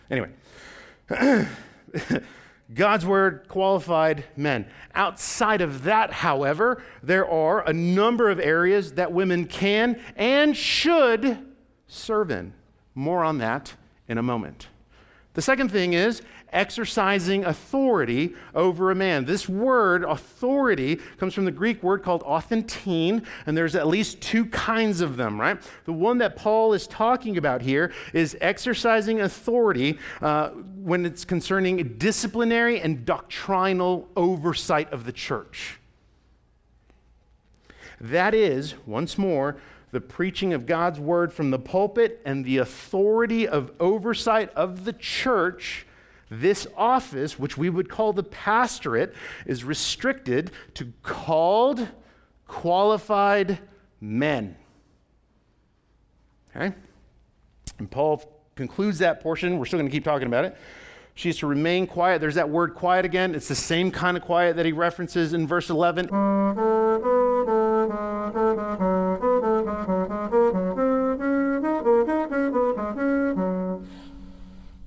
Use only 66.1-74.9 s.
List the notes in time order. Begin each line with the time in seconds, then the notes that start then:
66.10 G3
66.55 A3
67.01 B3
67.45 A3
67.87 G#3
68.33 A3
68.55 G#3
68.78 F#3
69.19 B3
69.40 A3
69.65 G#3
69.86 F#3
70.07 G#3
70.30 A#3
70.52 F#3
70.74 C4
71.17 C#4
71.61 D#4
71.83 A#3
72.05 D#4
72.30 C#4
72.51 B3
72.76 G#3
72.94 C#4
73.35 F#3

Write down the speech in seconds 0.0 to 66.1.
Anyway. God's word qualified men. Outside of that, however, there are a number of areas that women can and should serve in. More on that in a moment. The second thing is exercising authority over a man. This word, authority, comes from the Greek word called authentein, and there's at least two kinds of them, right? The one that Paul is talking about here is exercising authority uh, when it's concerning disciplinary and doctrinal oversight of the church. That is, once more, the preaching of God's word from the pulpit and the authority of oversight of the church, this office, which we would call the pastorate, is restricted to called, qualified men. Okay? And Paul concludes that portion. We're still going to keep talking about it. She's to remain quiet. There's that word quiet again. It's the same kind of quiet that he references in verse 11.